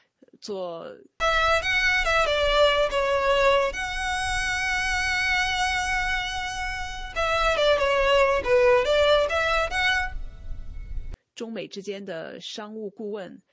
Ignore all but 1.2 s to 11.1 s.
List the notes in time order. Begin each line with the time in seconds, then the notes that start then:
1.20 E5
1.62 F#5
2.04 E5
2.26 D5
2.90 C#5
3.73 F#5
7.15 E5
7.57 D5
7.78 C#5
8.44 B4
8.84 D5
9.29 E5
9.70 F#5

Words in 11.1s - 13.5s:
中美之间的商务顾问。